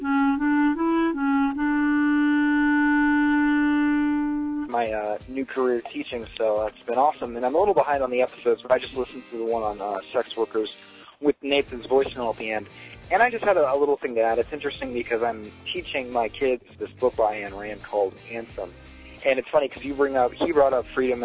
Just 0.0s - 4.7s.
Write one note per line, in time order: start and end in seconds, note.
0.00 0.37 C#4
0.37 0.75 D4
0.75 1.13 E4
1.13 1.52 C#4
1.55 4.66 D4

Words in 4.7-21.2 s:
my uh, new career teaching, so it's been awesome. And I'm a little behind on the episodes, but I just listened to the one on uh, sex workers with Nathan's voicemail at the end. And I just had a, a little thing to add. It's interesting because I'm teaching my kids this book by Ayn Rand called Anthem. And it's funny because you bring up, he brought up freedom